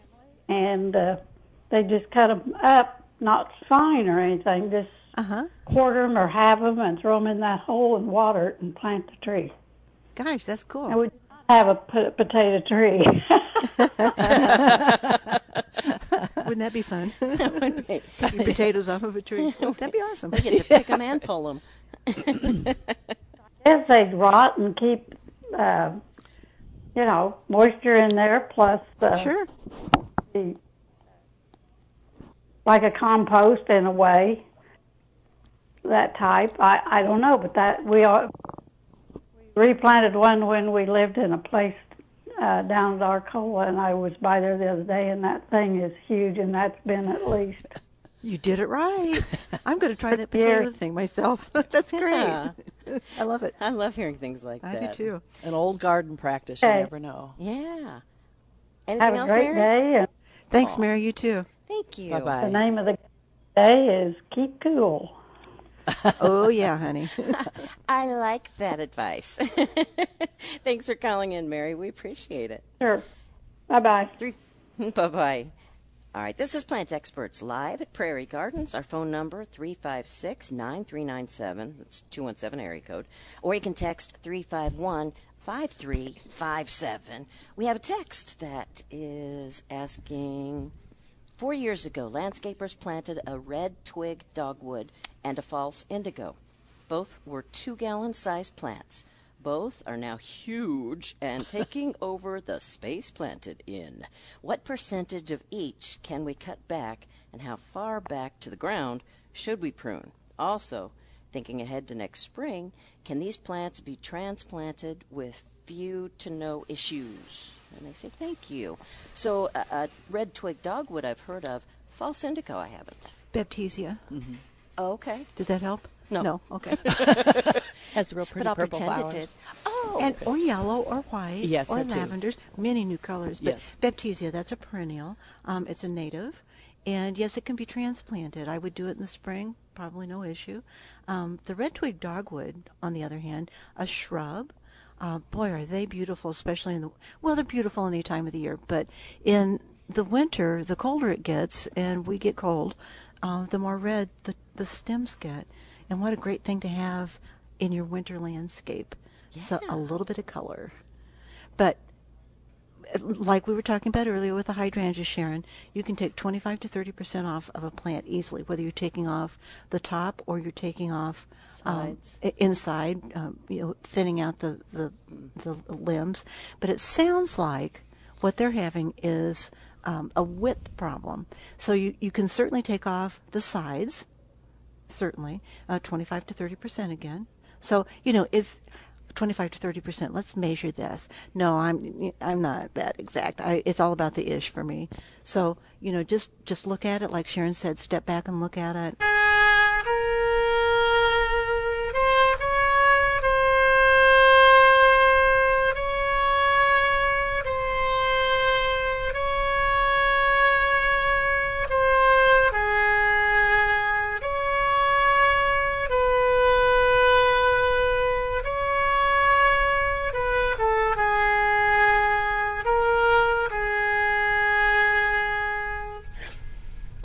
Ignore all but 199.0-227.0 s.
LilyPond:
\new Staff \with { instrumentName = "oboe" } { \time 4/4 \tempo 4 = 71 gis'4 ais'2~ ais'8 c''8 | cis''4 c''2. | cis''2 c''2 | cis''2. c''4 |
gis'2 cis''2 | b'2. cis''4~ | cis''4 b'8 a'8 gis'2 | ais'4 gis'2. | }